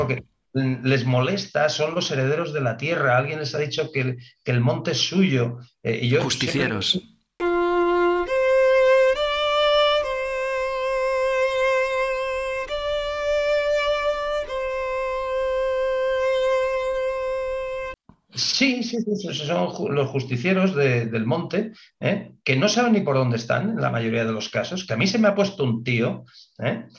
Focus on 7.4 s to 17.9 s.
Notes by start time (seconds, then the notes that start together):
7.40 F4
8.27 C5
9.15 D5
10.02 C5
12.68 D5
14.47 C5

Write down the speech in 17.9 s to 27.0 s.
Sí, sí, sí, son los justicieros del monte, ¿eh? que no saben ni por dónde están en la mayoría de los casos, que a mí se me ha puesto un tío, ¿eh?